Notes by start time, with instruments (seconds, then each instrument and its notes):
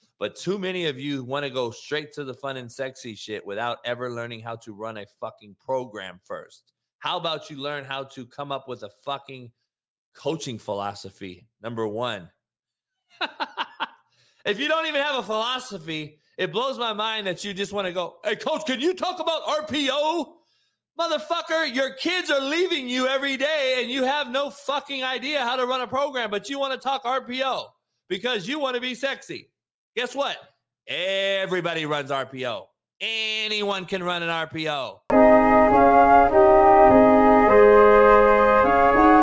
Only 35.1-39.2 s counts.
35.10 tuba C4, trombone D#4, flute G#4 D#5
35.70 trombone C#4, tuba C#4, flute F5
36.29 trombone D#4, flute G4 D#5
36.88 tuba C4, flute G#4
37.46 tuba G#3, trombone G#4, flute C5
38.62 tuba C#4, flute C#5 F5
38.94 tuba D#4, flute F#5